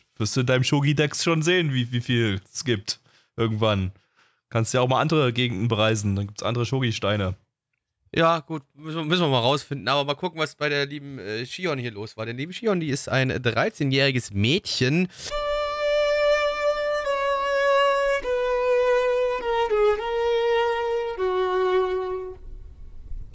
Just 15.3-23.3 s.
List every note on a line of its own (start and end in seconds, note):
15.30 17.04 D5
17.04 18.22 C#5
18.23 19.40 B4
19.40 19.70 A#4
19.70 19.98 G#4
19.98 21.16 A#4
21.16 22.34 F#4